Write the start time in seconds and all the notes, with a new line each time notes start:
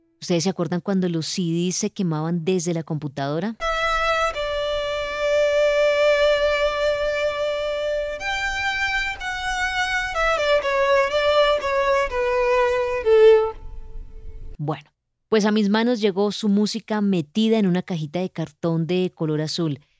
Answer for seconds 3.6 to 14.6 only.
3.60 E5
4.34 D5
8.19 G5
9.20 F#5
10.14 E5
10.37 D5
10.62 C#5
11.10 D5
11.61 C#5
12.09 B4
13.03 A4